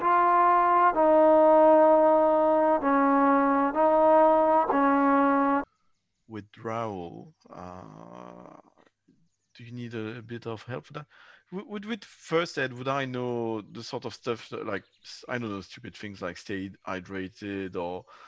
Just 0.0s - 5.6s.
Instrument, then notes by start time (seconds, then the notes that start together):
trombone
0.00 F4
0.94 D#4
2.80 C#4
3.73 D#4
4.71 C#4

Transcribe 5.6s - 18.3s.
withdrawal. Uh, do you need a, a bit of help for that? Would, would with first aid, would I know the sort of stuff that, like I don't know stupid things like stay hydrated or